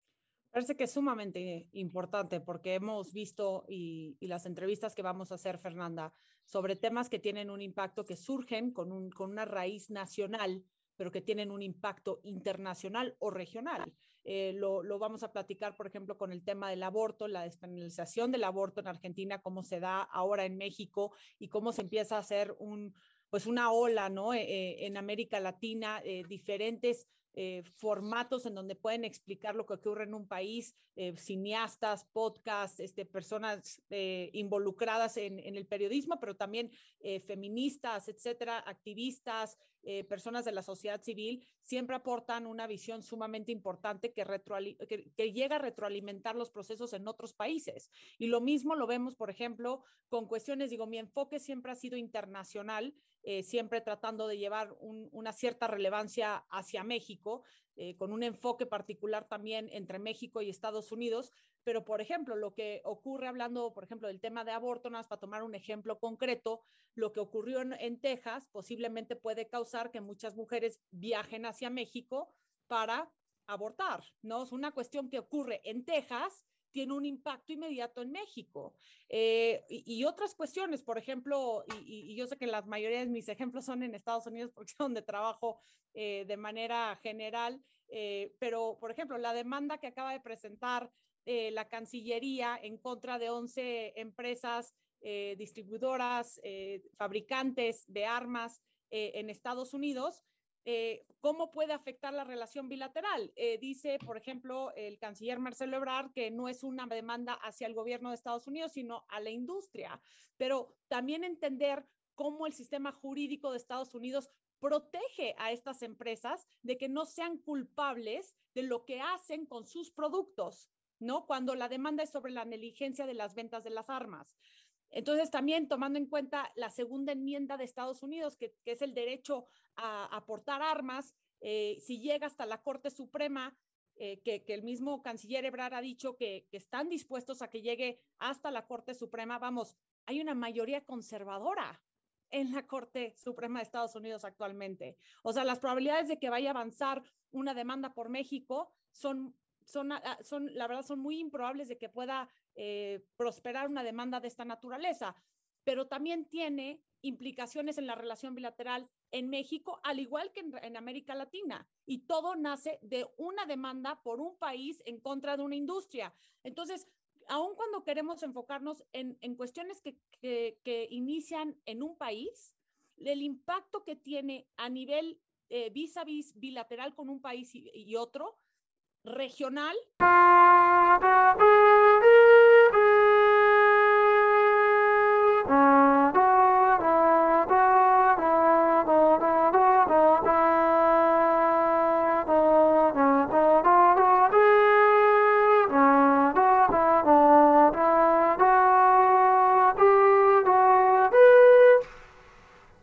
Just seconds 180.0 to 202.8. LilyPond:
\new Staff \with { instrumentName = "trombone" } { \time 4/4 \tempo 4 = 88 f'4. fis'8 gis'4 ais'4 | gis'1 | cis'4 fis'4 e'4 fis'4 | e'4 dis'8 e'8 fis'8 dis'8 e'4~ |
e'2 dis'4 cis'8 dis'8 | f'8 fis'8 gis'2 cis'4 | fis'8 e'8 d'4 e'4 fis'4~ | fis'4 g'4 fis'4 b'4 | }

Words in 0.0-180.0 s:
Parece que es sumamente importante porque hemos visto y, las entrevistas que vamos a hacer, Fernanda, sobre temas que tienen un impacto, que surgen con, un, con una raíz nacional, pero que tienen un impacto internacional o regional. Eh, lo, lo, vamos a platicar, por ejemplo, con el tema del aborto, la despenalización del aborto en Argentina, cómo se da ahora en México y cómo se empieza a hacer un, pues una ola, ¿no? Eh, eh, en América Latina, diferentes eh, formatos en donde pueden explicar lo que ocurre en un país, eh, cineastas, podcasts, este, personas eh, involucradas en, en, el periodismo, pero también feministas, etcétera, activistas, personas de la sociedad civil, siempre aportan una visión sumamente importante que, que, que, llega a retroalimentar los procesos en otros países. Y lo mismo lo vemos, por ejemplo, con cuestiones, digo, mi enfoque siempre ha sido internacional, siempre tratando de llevar un, una cierta relevancia hacia México eh, con un enfoque particular también entre México y Estados Unidos. Pero, por ejemplo, lo que ocurre hablando, por ejemplo, del tema de aborto, para tomar un ejemplo concreto, lo que ocurrió en, Texas posiblemente puede causar que muchas mujeres viajen hacia México para abortar, ¿no? Es una cuestión que ocurre en Texas tiene un impacto inmediato en México. Eh, y, otras cuestiones, por ejemplo, y, yo sé que la mayoría de mis ejemplos son en Estados Unidos porque es donde trabajo eh, de manera general, eh, pero, por ejemplo, la demanda que acaba de presentar la Cancillería en contra de 11 empresas distribuidoras, fabricantes de armas en Estados Unidos, eh, ¿cómo puede afectar la relación bilateral? Eh, dice, por ejemplo, el canciller Marcelo Ebrard que no es una demanda hacia el gobierno de Estados Unidos, sino a la industria, pero también entender cómo el sistema jurídico de Estados Unidos protege a estas empresas de que no sean culpables de lo que hacen con sus productos, ¿no? Cuando la demanda es sobre la negligencia de las ventas de las armas. Entonces, también tomando en cuenta la segunda enmienda de Estados Unidos, que, es el derecho a aportar armas, eh, si llega hasta la Corte Suprema, eh, que, el mismo canciller Ebrard ha dicho que, que, están dispuestos a que llegue hasta la Corte Suprema, vamos, hay una mayoría conservadora en la Corte Suprema de Estados Unidos actualmente. O sea, las probabilidades de que vaya a avanzar una demanda por México son son, ah, son, la verdad, son muy improbables de que pueda eh, prosperar una demanda de esta naturaleza, pero también tiene implicaciones en la relación bilateral en México, al igual que en, América Latina. Y todo nace de una demanda por un país en contra de una industria. Entonces, aun cuando queremos enfocarnos en, cuestiones que, que, inician en un país, el impacto que tiene a nivel eh, vis a vis bilateral con un país y otro regional